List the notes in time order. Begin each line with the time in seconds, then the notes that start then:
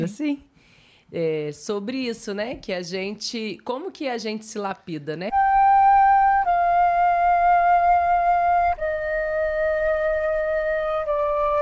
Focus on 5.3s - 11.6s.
5.30 G5
6.44 F5
8.77 D#5
11.06 D5